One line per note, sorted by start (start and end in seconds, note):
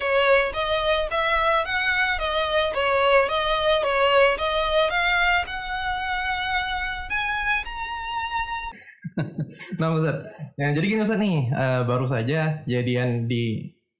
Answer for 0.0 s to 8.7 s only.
0.00 0.52 C#5
0.53 1.08 D#5
1.11 1.65 E5
1.65 2.18 F#5
2.18 2.73 D#5
2.74 3.28 C#5
3.29 3.83 D#5
3.83 4.37 C#5
4.38 4.90 D#5
4.90 5.44 F5
5.47 7.09 F#5
7.09 7.64 G#5
7.65 8.72 A#5